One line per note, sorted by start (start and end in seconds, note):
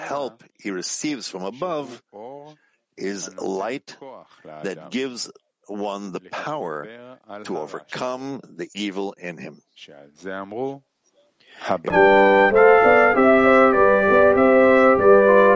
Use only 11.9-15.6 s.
11.90 12.50 G3
11.90 12.51 D4
11.90 12.50 B4
11.90 12.53 G5
12.50 12.81 A3
12.50 13.14 A4
12.50 12.81 C5
12.50 13.16 F5
12.82 13.14 B3
12.82 13.13 D5
13.14 13.76 C4
13.14 15.27 G4
13.14 13.44 E5
13.14 13.72 E5
13.44 13.73 C5
13.72 14.06 G3
13.72 14.03 B4
13.72 14.33 D5
14.08 14.35 B3
14.08 14.38 D5
14.35 14.96 C4
14.35 14.98 C5
14.35 14.97 E5
14.97 15.56 G3
14.97 15.56 B4
14.97 15.56 D5
15.27 15.56 F4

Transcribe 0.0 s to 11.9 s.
help he receives from above is light that gives one the power to overcome the evil in him. It